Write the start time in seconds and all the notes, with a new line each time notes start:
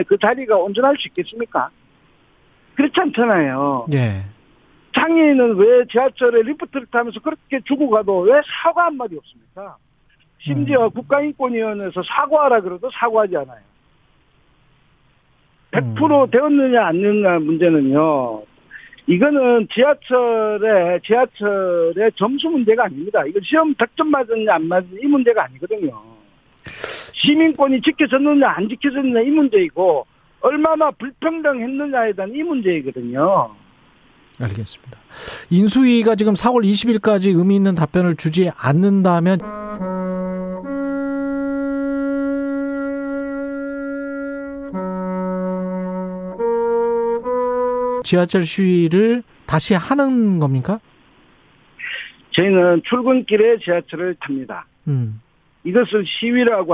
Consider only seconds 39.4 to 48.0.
39.40 G#3
39.78 F#3
40.61 C#4
44.72 F#3
46.37 A#3
47.22 B3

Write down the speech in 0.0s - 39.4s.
그 자리가 온전할 수 있겠습니까? 그렇지 않잖아요. 예. 장애인은 왜 지하철에 리프트를 타면서 그렇게 죽어가도 왜 사과 한마디 없습니까? 심지어 음. 국가인권위원회에서 사과하라 그래도 사과하지 않아요. 100% 음. 되었느냐 안 되느냐 문제는요. 이거는 지하철의 지하철의 점수 문제가 아닙니다. 이거 시험 100점 맞았느냐 안 맞았느냐 이 문제가 아니거든요. 시민권이 지켜졌느냐 안 지켜졌느냐 이 문제이고 얼마나 불평등했느냐에 대한 이 문제이거든요. 알겠습니다. 인수위가 지금 4월 20일까지 의미 있는 답변을 주지 않는다면